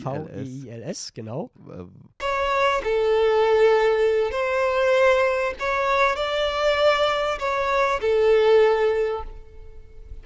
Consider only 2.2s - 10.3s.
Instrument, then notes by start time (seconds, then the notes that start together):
violin
2.20 C#5
2.83 A4
4.31 C5
5.59 C#5
6.15 D5
7.38 C#5
8.01 A4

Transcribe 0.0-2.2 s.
V-E-I-L-S, genau. Äh,